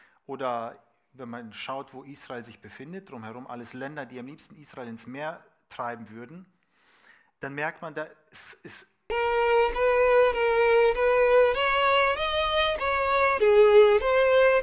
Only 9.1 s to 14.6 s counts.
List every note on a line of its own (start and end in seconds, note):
9.10 9.71 A#4
9.74 10.33 B4
10.33 10.94 A#4
10.95 11.54 B4
11.54 12.16 C#5
12.16 12.77 D#5
12.79 13.39 C#5
13.39 14.01 G#4
14.01 14.62 C5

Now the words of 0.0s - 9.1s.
oder wenn man schaut, wo Israel sich befindet, drumherum alles Länder, die am liebsten Israel ins Meer treiben würden, dann merkt man, da, es,